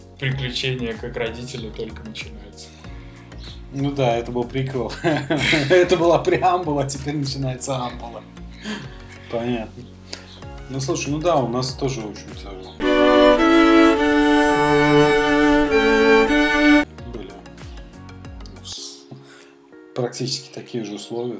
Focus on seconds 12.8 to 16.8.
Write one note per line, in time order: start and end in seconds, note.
12.80 13.40 B3
12.80 13.37 D4
12.80 13.36 F#4
12.80 13.38 D5
13.36 13.97 C#4
13.36 13.94 E4
13.36 16.82 A4
13.36 13.95 E5
13.96 15.69 D4
13.96 14.54 D4
13.96 15.69 F#5
14.55 15.10 D3
15.10 15.67 D4
15.67 16.27 A3
15.67 16.25 C#4
15.67 16.27 G5
16.27 16.83 D4
16.27 16.83 F#5